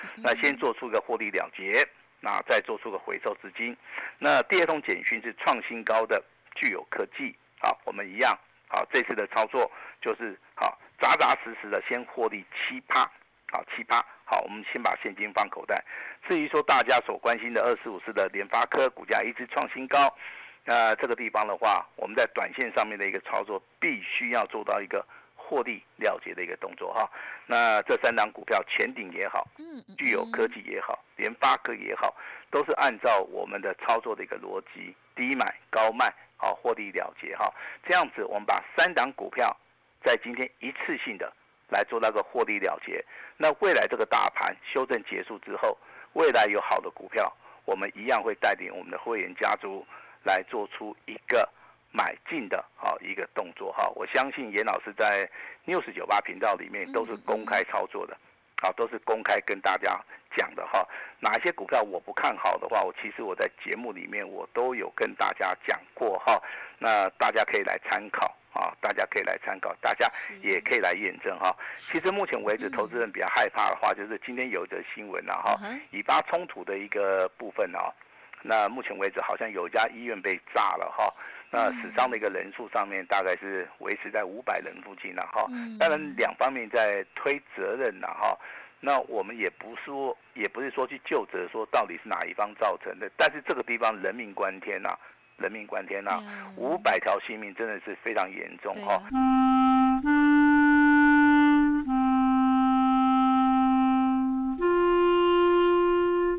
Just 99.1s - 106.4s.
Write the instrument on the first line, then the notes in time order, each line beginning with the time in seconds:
clarinet
99.10 C4
100.02 D4
101.84 C4
104.58 F4